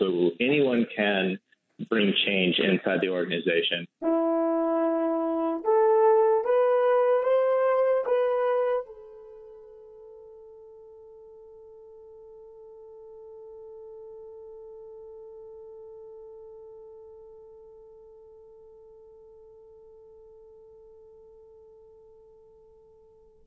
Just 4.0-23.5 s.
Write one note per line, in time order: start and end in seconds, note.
4.01 5.64 E4
5.64 6.44 A4
6.44 7.23 B4
7.23 8.04 C5
8.05 8.86 B4
8.86 23.45 A4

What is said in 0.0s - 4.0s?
So anyone can bring change inside the organization.